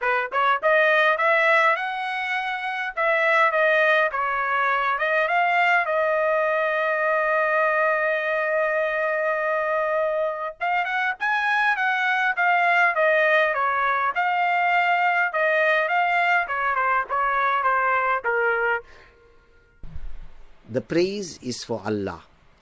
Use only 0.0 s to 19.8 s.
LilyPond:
\new Staff \with { instrumentName = "trumpet" } { \time 4/4 \tempo 4 = 102 b'8 cis''8 dis''4 e''4 fis''4~ | fis''4 e''4 dis''4 cis''4~ | cis''8 dis''8 f''4 dis''2~ | dis''1~ |
dis''2 f''8 fis''8 gis''4 | fis''4 f''4 dis''4 cis''4 | f''2 dis''4 f''4 | cis''8 c''8 cis''4 c''4 ais'4 | }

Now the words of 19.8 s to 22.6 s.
The praise is for Allah.